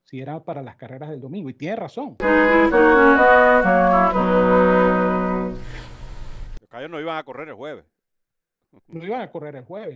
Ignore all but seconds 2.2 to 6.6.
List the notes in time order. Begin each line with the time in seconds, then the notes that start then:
2.20 G#3 D#4 G#4 B4
2.48 E4
2.70 A#3 D#4 F#4 C#5
2.95 C#4
3.15 B3 D#5
3.62 F#3 A#3 C#5
3.91 E4
4.11 B2 F#3 D#4 B4